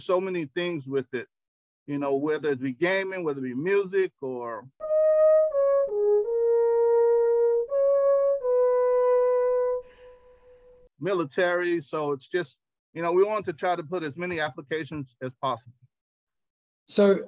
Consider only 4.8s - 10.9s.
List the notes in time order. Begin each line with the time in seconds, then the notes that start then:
4.80 D#5
5.51 C#5
5.87 G#4
6.24 A#4
7.68 C#5
8.40 B4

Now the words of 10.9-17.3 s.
military. So it's just you know we want to try to put as many applications as possible. So